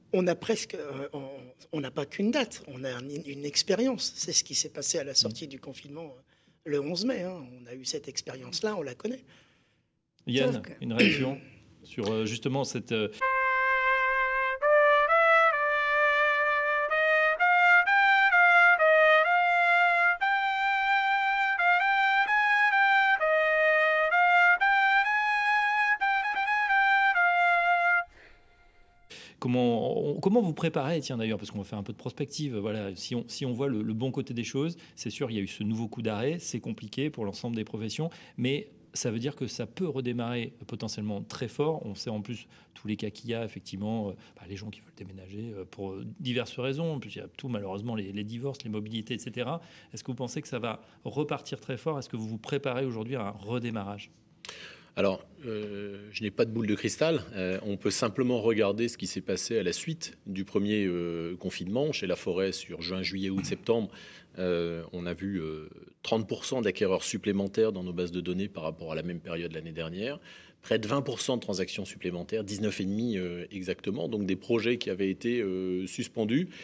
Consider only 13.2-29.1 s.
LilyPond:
\new Staff \with { instrumentName = "trumpet" } { \time 4/4 \tempo 4 = 129 c''2. d''4 | e''4 d''2. | dis''4 f''4 g''4 f''4 | dis''4 f''2 g''4~ |
g''2 f''8 g''4 gis''8~ | gis''8 g''4 dis''2 f''8~ | f''8 g''4 gis''2 g''8 | gis''16 g''16 gis''8 g''4 f''2 | }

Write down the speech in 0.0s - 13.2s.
On a presque, euh, on n'a pas qu'une date, on a une, expérience. C'est ce qui s'est passé à la sortie du confinement euh, le 11 mai. Hein. On a eu cette expérience-là, on la connaît. Yann, une réaction sur justement cette